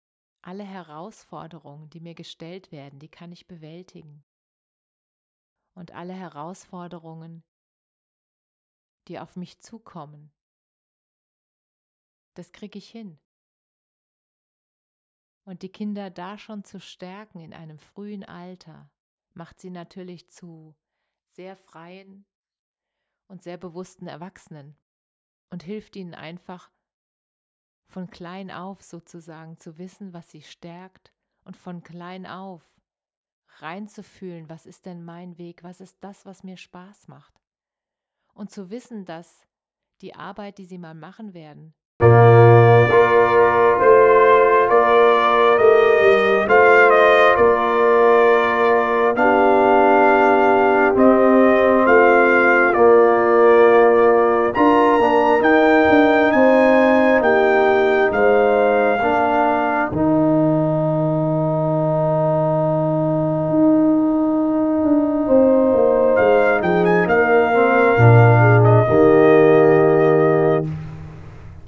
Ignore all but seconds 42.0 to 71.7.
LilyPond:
<<
  \new Staff \with { instrumentName = "trumpet" } { \time 4/4 \tempo 4 = 67 d''2 c''4 d''4 | dis''4 f''8 dis''8 d''2 | f''2 dis''4 f''4 | d''2 ais''4 g''4 |
gis''4 g''4 f''2 | g''1~ | g''2. f''8 g''16 gis''16 | f''4.~ f''16 dis''2~ dis''16 | }
  \new Staff \with { instrumentName = "horn" } { \time 4/4 f'4 ais'4 c''4 ais'4~ | ais'4 c''4 ais'2 | g'2. f'4~ | f'2 ais'2 |
c''4 g'4 c''4 ais'4~ | ais'1~ | ais'2 c''4. gis'8 | ais'4. gis'8 g'2 | }
  \new Staff \with { instrumentName = "trombone" } { \time 4/4 ais4 f'2. | g'4 f'2. | d'2 c'2 | ais2 f'8 d'8 dis'4~ |
dis'2. d'4 | dis'1~ | dis'1~ | dis'8 c'8 d'4 ais2 | }
  \new Staff \with { instrumentName = "tuba" } { \time 4/4 ais,4 ais4 a4 ais4 | a8 g8 a4 ais2 | b2 c'4 a4 | ais2 d'8 ais8 dis'8 d'8 |
c'4 ais4 gis4 ais4 | dis1 | dis'4. d'8 c'8 ais8 gis8 f8 | ais4 ais,4 dis2 | }
>>